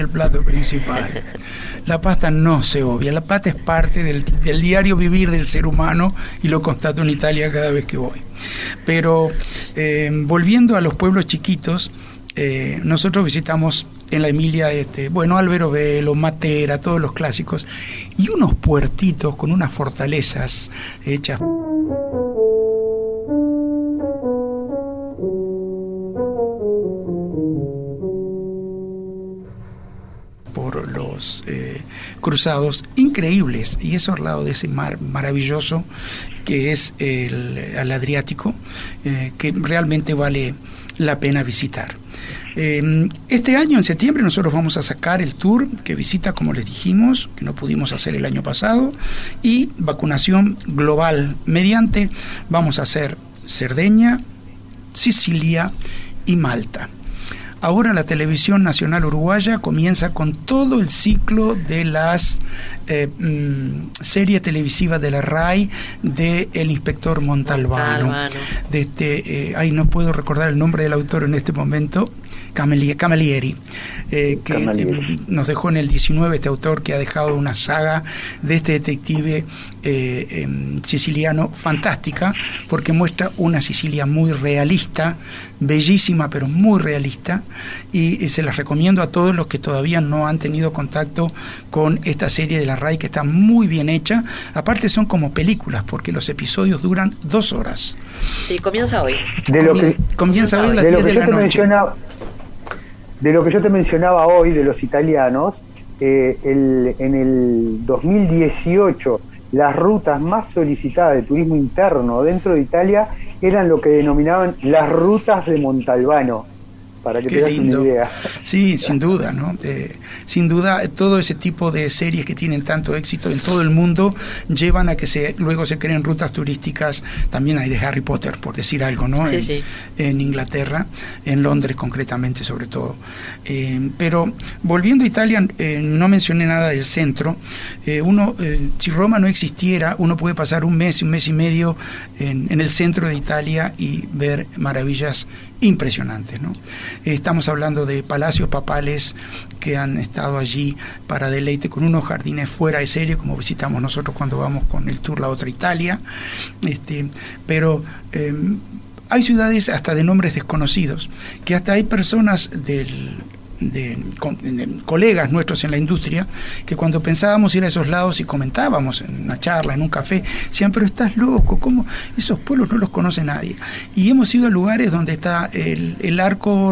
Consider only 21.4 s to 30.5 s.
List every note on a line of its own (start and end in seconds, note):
21.40 21.61 E4
21.61 21.85 D#4
21.88 22.12 C#4
22.13 22.34 B3
22.34 23.27 A3
23.27 23.98 D4
23.99 24.22 C#4
24.22 24.68 B3
24.68 25.16 C#4
25.20 26.15 F#3
26.15 26.35 B3
26.35 26.59 A#3
26.59 26.82 G#3
26.82 27.06 F#3
27.07 27.30 F3
27.33 27.53 D#3
27.53 28.00 C#3
28.00 29.41 F#3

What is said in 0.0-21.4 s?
el plato principal. La pasta no se obvia, la pasta es parte del, diario vivir del ser humano y lo constato en Italia cada vez que voy. Pero eh, volviendo a los pueblos chiquitos, eh, nosotros visitamos en la Emilia, este, bueno, Álvaro Velo, Matera, todos los clásicos, y unos puertitos con unas fortalezas hechas